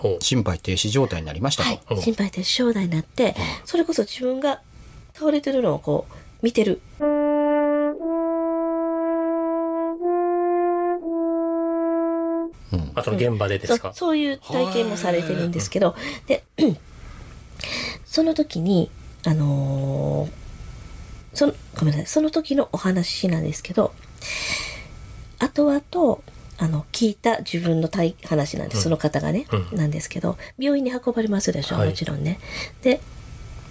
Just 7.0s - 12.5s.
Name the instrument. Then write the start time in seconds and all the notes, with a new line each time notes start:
horn
7.00 D4
8.00 E4
10.00 F4
11.01 E4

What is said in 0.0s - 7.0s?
心肺停止状態になりましたと。はい、う。ん心肺停止症状になって、それこそ自分が倒れてるのをこう、見てる。